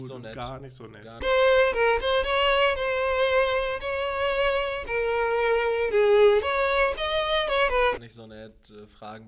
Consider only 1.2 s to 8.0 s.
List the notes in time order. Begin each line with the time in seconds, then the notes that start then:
1.22 C5
1.73 A#4
2.00 C5
2.24 C#5
2.75 C5
3.80 C#5
4.86 A#4
5.90 G#4
6.42 C#5
6.97 D#5
7.48 C#5
7.69 B4